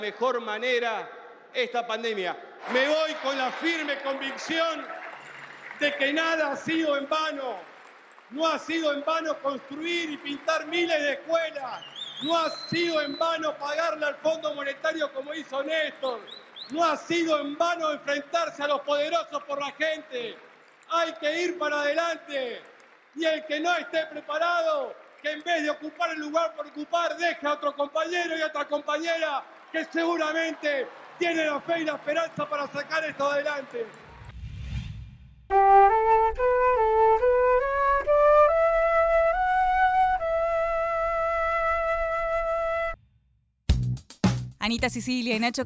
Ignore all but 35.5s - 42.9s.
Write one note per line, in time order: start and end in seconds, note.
35.50 35.89 G4
35.89 36.31 A4
36.37 36.76 B4
36.76 37.18 A4
37.19 37.60 B4
37.60 38.02 C#5
38.06 38.48 D5
38.48 39.32 E5
39.32 40.18 F#5
40.18 42.94 E5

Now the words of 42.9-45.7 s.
Anita Sicilia y Nacho